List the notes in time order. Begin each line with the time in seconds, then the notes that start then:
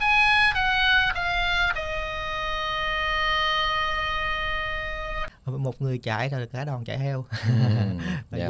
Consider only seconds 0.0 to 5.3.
0.00 G#5
0.54 F#5
1.14 F5
1.75 D#5